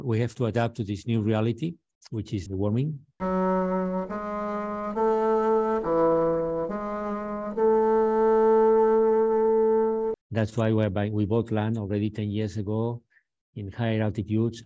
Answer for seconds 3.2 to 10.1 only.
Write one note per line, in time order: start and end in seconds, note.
3.20 4.07 F#3
4.09 4.94 G#3
4.94 5.81 A3
5.82 6.67 E3
6.67 7.54 G#3
7.54 10.14 A3